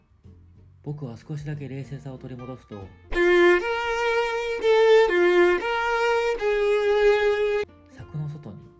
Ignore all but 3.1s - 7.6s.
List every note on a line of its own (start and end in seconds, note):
3.14 3.60 F4
3.60 4.60 A#4
4.61 5.08 A4
5.08 5.58 F4
5.60 6.35 A#4
6.39 7.64 G#4